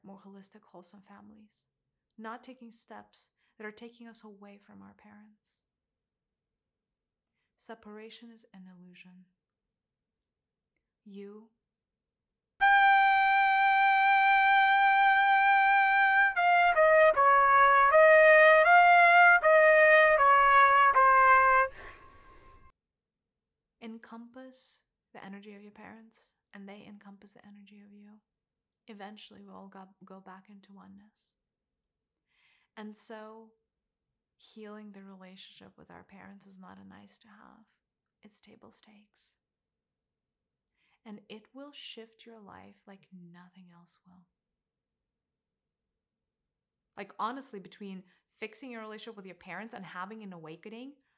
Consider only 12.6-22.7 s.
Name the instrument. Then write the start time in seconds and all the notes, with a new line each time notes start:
trumpet
12.60 G5
16.36 F5
16.75 D#5
17.15 C#5
17.91 D#5
18.64 F5
19.42 D#5
20.17 C#5
20.94 C5